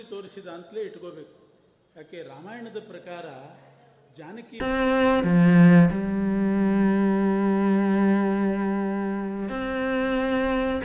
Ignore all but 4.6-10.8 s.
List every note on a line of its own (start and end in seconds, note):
4.60 5.23 C4
5.23 5.89 F3
5.90 9.49 G3
9.49 10.80 C4